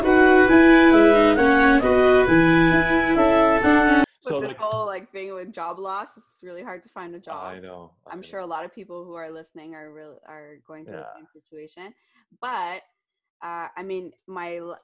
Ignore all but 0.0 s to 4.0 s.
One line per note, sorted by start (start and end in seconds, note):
0.00 0.45 D#4
0.00 0.47 F#4
0.00 1.37 B4
0.00 0.48 F#5
0.47 1.14 E4
0.47 0.92 E4
0.47 0.91 G#5
0.91 1.36 G#3
0.91 1.34 E5
1.14 1.36 D#4
1.34 1.81 A#3
1.34 1.81 C#4
1.34 1.81 C#5
1.34 1.79 F#5
1.79 2.26 B3
1.79 2.27 F#4
1.79 3.17 B4
1.79 2.24 D#5
2.27 2.71 E3
2.27 3.62 E4
2.27 3.15 G#5
2.71 3.15 E4
3.15 3.60 C#4
3.15 4.04 A4
3.15 3.60 E5
3.62 4.04 D4
3.62 3.86 D4
3.62 4.04 F#5
3.86 4.04 C#4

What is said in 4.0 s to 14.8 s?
So the like, whole like thing with job loss, it's really hard to find a job. I know. I am sure a lot of people who are listening are real are going through yeah. the same situation. But uh, I mean, my